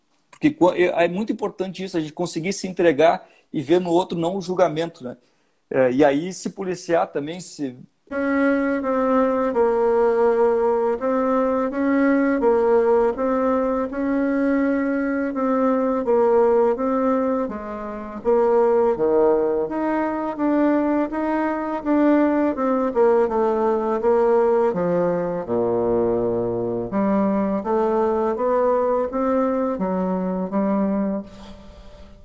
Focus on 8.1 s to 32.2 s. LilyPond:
\new Staff \with { instrumentName = "bassoon" } { \time 4/4 \tempo 4 = 83 cis'4 c'4 ais2 | c'4 cis'4 ais4 c'4 | cis'2 c'4 ais4 | c'4 gis4 ais4 dis4 |
dis'4 d'4 dis'4 d'4 | c'8 ais8 a4 ais4 f4 | ais,2 g4 a4 | b4 c'4 fis4 g4 | }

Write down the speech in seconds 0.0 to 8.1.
Porque é, é muito importante isso, a gente conseguir se entregar e ver no outro não o julgamento, né? É, e aí se policiar também, se,